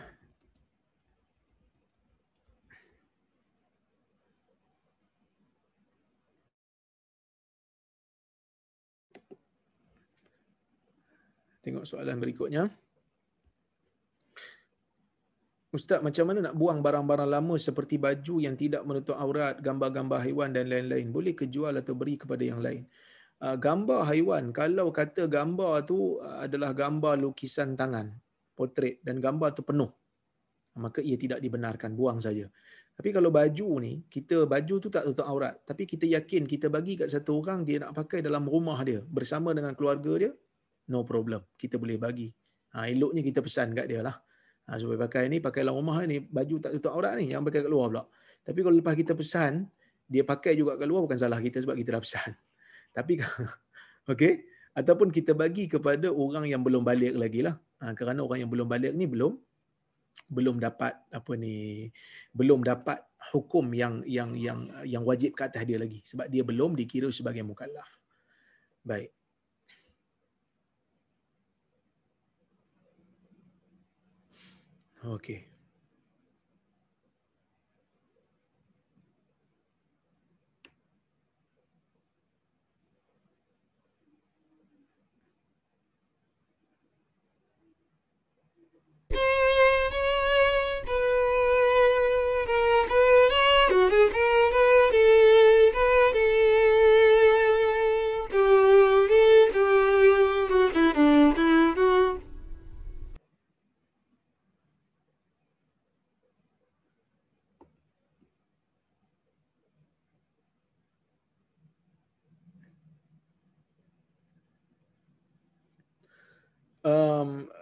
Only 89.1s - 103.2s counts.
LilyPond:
\new Staff \with { instrumentName = "violin" } { \time 4/4 \tempo 4 = 147 c''2 cis''2~ | cis''16 b'2.~ b'8.~ | b'16 ais'4 b'4 cis''4 fis'8 gis'16~ | gis'16 ais'4 b'4 a'4.~ a'16~ |
a'16 b'4 a'2~ a'8.~ | a'2~ a'8 g'4.~ | g'8 a'4 g'2~ g'8 | fis'8 e'8 d'4 e'4 fis'4 | }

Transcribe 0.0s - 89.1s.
Tengok soalan berikutnya. Ustaz, macam mana nak buang barang-barang lama seperti baju yang tidak menutup aurat, gambar-gambar haiwan dan lain-lain? Boleh ke jual atau beri kepada yang lain? Uh, gambar haiwan, kalau kata gambar tu uh, adalah gambar lukisan tangan, potret dan gambar tu penuh, maka ia tidak dibenarkan, buang saja. Tapi kalau baju ni, kita baju tu tak tutup aurat, tapi kita yakin kita bagi kat satu orang dia nak pakai dalam rumah dia bersama dengan keluarga dia, no problem, kita boleh bagi. Ha, eloknya kita pesan kat dia lah. Ha, supaya pakai ni, pakai dalam rumah ni, baju tak tutup aurat ni, yang pakai kat luar pula. Tapi kalau lepas kita pesan, dia pakai juga kat luar bukan salah kita sebab kita dah pesan. Tapi, okay? Ataupun kita bagi kepada orang yang belum balik lagi lah. Ha, kerana orang yang belum balik ni belum belum dapat apa ni belum dapat hukum yang yang yang yang wajib ke atas dia lagi sebab dia belum dikira sebagai mukallaf. Baik. Okey.